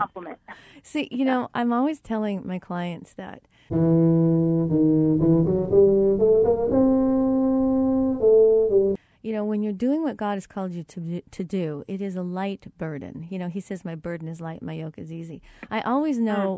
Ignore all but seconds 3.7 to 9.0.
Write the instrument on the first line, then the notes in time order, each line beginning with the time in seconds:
tuba
3.70 E3
4.69 D#3
5.20 E3
5.45 F#3
5.70 G3
6.18 A3
6.44 A#3
6.70 C4
8.20 A3
8.70 G3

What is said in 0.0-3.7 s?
Compliment. See, you know, I'm always telling my clients that,